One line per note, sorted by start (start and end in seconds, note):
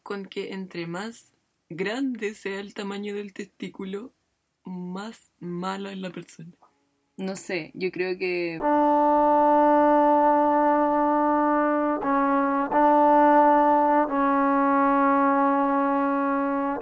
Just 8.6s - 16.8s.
8.60 12.01 D4
12.02 12.71 C#4
12.72 14.08 D4
14.08 16.81 C#4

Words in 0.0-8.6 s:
con que entre más grande sea el tamaño del testículo, más mala es la persona? No sé, yo creo que,